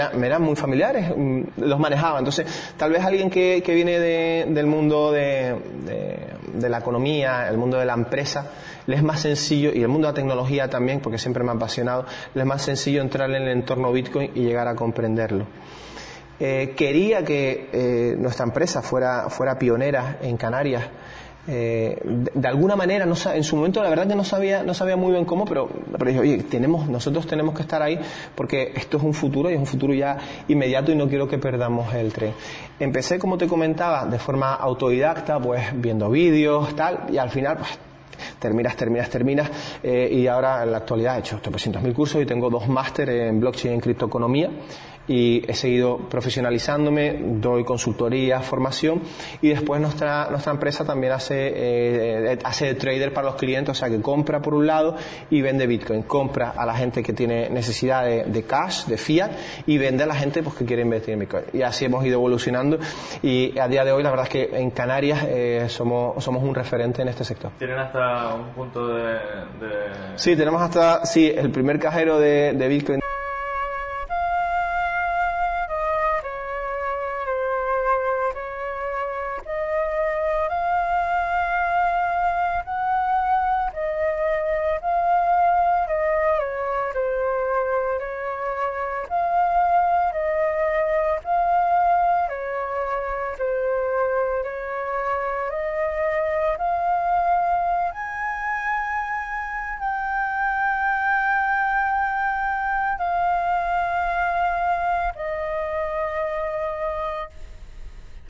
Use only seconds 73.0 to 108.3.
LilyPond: \new Staff \with { instrumentName = "flute" } { \time 4/4 \tempo 4 = 56 cis''4 f''4. dis''8 cis''4 | c''4 cis''4 dis''4 f''4~ | f''4 fis''4 dis''4 f''4 | dis''8 cis''8 c''4 cis''4 f''4 |
dis''4 f''4 cis''4 c''4 | cis''4 dis''4 f''4~ f''16 gis''8.~ | gis''4 g''2. | f''2 dis''2 | }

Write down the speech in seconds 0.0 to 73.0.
eran muy familiares, los manejaba. Entonces, tal vez alguien que, viene del mundo de, la economía, el mundo de la empresa, le es más sencillo, y el mundo de la tecnología también, porque siempre me ha apasionado, le es más sencillo entrar en el entorno Bitcoin y llegar a comprenderlo. Eh, quería que eh, nuestra empresa fuera, fuera pionera en Canarias eh, de, alguna manera, no, en su momento la verdad que no sabía, no sabía muy bien cómo, pero, pero dije, oye, tenemos, nosotros tenemos que estar ahí porque esto es un futuro y es un futuro ya inmediato y no quiero que perdamos el tren. Empecé, como te comentaba, de forma autodidacta, pues viendo vídeos, tal, y al final, pues terminas, terminas, terminas, eh, y ahora en la actualidad he hecho 300.000 cursos y tengo dos másteres en blockchain y en criptoeconomía y he seguido profesionalizándome, doy consultoría, formación y después nuestra, nuestra empresa también hace, eh, hace trader para los clientes, o sea que compra por un lado y vende Bitcoin, compra a la gente que tiene necesidad de, cash, de fiat y vende a la gente pues, que quiere invertir en Bitcoin. Y así hemos ido evolucionando y a día de hoy la verdad es que en Canarias eh, somos, somos un referente en este sector. ¿Tienen hasta un punto de...? Sí, tenemos hasta, sí, el primer cajero de, Bitcoin